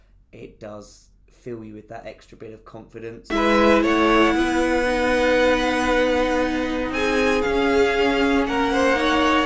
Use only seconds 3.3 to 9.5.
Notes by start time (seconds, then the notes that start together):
3.30 G#3 E4 B4 E5
3.83 A3 C#5 F#5
4.34 B3 B4
4.86 D#4
6.90 C4 G#4 G#5
7.41 C#4 F5
8.46 A#3 A#4 F#5
8.72 C5
8.95 D#4 C#5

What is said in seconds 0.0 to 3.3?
it does fill you with that extra bit of confidence.